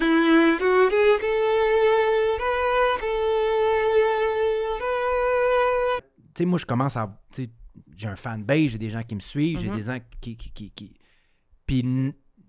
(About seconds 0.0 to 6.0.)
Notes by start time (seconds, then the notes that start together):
0.00 E4
0.60 F#4
0.90 G#4
1.20 A4
2.38 B4
3.00 A4
4.80 B4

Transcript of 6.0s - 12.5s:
Tu sais, moi, je commence à. tu sais, J'ai un fanbase, j'ai des gens qui me suivent, j'ai Mhm. des gens qui. qui, qui, qui- Puis